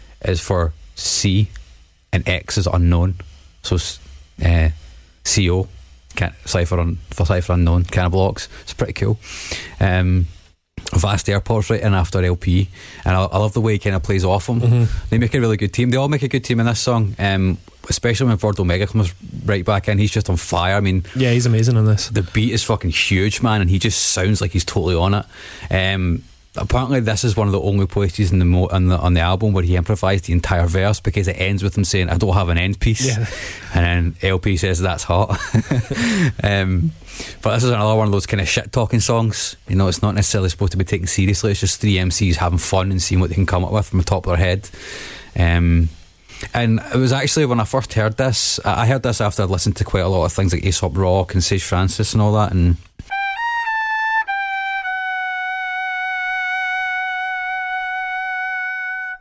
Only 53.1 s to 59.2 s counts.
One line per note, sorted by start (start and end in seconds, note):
53.10 53.36 G5
53.36 53.65 A#5
53.65 54.23 A5
54.27 54.83 G5
54.83 59.20 F#5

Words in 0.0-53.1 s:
is for C, and X is unknown. So uh, CO, can cipher un, for cipher unknown kind of blocks. It's pretty cool. Um, Vast Airport's right in after El-P, and I, I love the way he kind of plays off them. They make a really good team. They all make a good team in this song, um, especially when Vordul Mega comes right back in. He's just on fire. I mean, Yeah, he's amazing on this. the beat is fucking huge, man, and he just sounds like he's totally on it. Um, apparently, this is one of the only places in the, mo- on the on the album where he improvised the entire verse because it ends with him saying, "I don't have an end piece," Yeah. and then El-P says, "That's hot." um, but this is another one of those kind of shit talking songs. You know, it's not necessarily supposed to be taken seriously. It's just three MCs having fun and seeing what they can come up with from the top of their head. Um, and it was actually when I first heard this, I I heard this after I'd listened to quite a lot of things like Aesop Rock and Sage Francis and all that, and